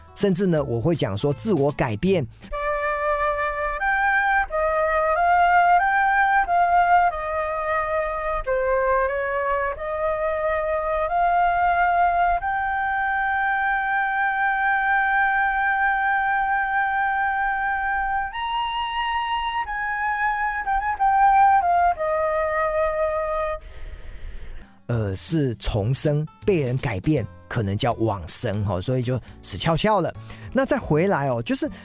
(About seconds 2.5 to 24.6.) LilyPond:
\new Staff \with { instrumentName = "flute" } { \time 4/4 \tempo 4 = 91 d''2 g''4 dis''4 | f''4 g''4 f''4 dis''4~ | dis''4 c''4 cis''4 dis''4~ | dis''4 f''2 g''4~ |
g''1~ | g''1 | ais''2 gis''4. g''16 gis''16 | g''4 f''8 dis''2~ dis''8 | }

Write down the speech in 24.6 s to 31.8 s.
呃，是重生；被人改变，可能叫往生。哈，所以就死翘翘了。那再回来哦，就是